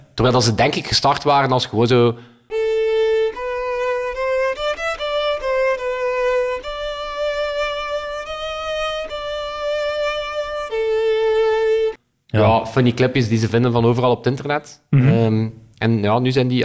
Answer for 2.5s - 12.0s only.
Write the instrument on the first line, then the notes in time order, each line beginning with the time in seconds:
violin
2.50 A4
3.34 B4
4.14 C5
4.55 D5
4.76 E5
4.98 D5
5.41 C5
5.77 B4
6.63 D5
8.25 D#5
9.09 D5
10.70 A4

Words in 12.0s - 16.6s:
Ja. ja. funny clipjes die ze vinden van overal op het internet. Ehm, en ja, nu zijn die...